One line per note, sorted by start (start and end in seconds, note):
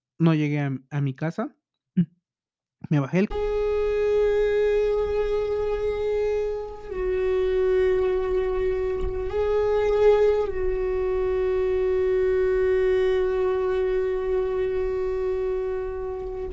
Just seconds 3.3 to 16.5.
3.31 6.89 G#4
6.89 9.29 F#4
9.30 10.47 G#4
10.47 16.47 F#4